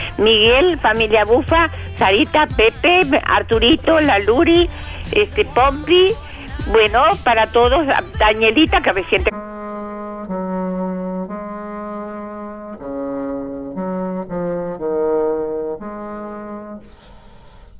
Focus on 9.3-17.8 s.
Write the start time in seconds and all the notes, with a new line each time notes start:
9.30 G#3
10.28 F#3
11.28 G#3
12.78 C#3
13.75 F#3
14.29 F3
14.78 D#3
15.79 G#3